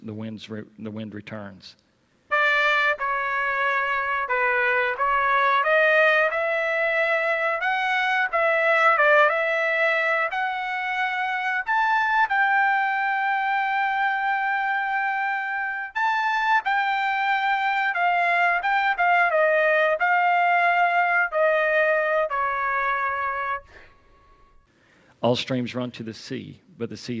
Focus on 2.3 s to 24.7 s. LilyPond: \new Staff \with { instrumentName = "trumpet" } { \time 4/4 \tempo 4 = 90 d''4 cis''2 b'4 | cis''4 dis''4 e''2 | fis''4 e''4 d''8 e''4. | fis''2 a''4 g''4~ |
g''1~ | g''8 a''4 g''2 f''8~ | f''8 g''8 f''8 dis''4 f''4.~ | f''8 dis''4. cis''2 | }